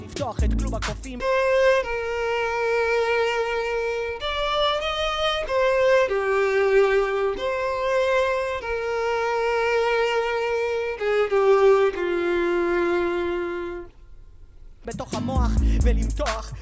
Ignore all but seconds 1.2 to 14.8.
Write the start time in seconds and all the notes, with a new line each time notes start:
1.20 C5
1.83 A#4
4.20 D5
4.80 D#5
5.47 C5
6.08 G4
7.37 C5
8.61 A#4
10.98 G#4
11.30 G4
11.95 F4